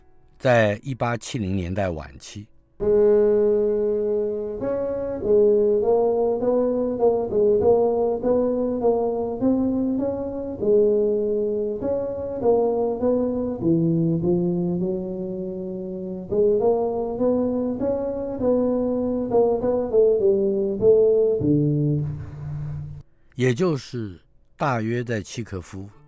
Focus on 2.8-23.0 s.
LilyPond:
\new Staff \with { instrumentName = "tuba" } { \time 4/4 \tempo 4 = 100 gis2. cis'4 | gis4 ais4 b4 ais8 gis8 | ais4 b4 ais4 c'4 | cis'4 gis2 cis'4 |
ais4 b4 e4 f4 | fis2~ fis8 gis8 ais4 | b4 cis'4 b4. ais8 | b8 a8 g4 a4 d4 | }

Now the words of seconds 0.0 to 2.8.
在一八七零年代晚期，